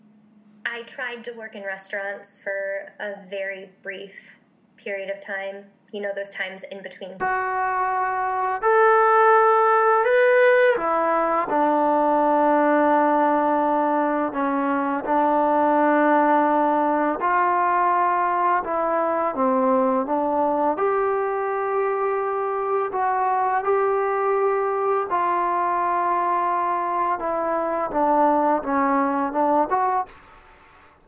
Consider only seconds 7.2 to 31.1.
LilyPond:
\new Staff \with { instrumentName = "trombone" } { \time 4/4 \tempo 4 = 84 fis'2 a'2 | b'4 e'4 d'2~ | d'2 cis'4 d'4~ | d'2 f'2 |
e'4 c'4 d'4 g'4~ | g'2 fis'4 g'4~ | g'4 f'2. | e'4 d'4 cis'4 d'8 fis'8 | }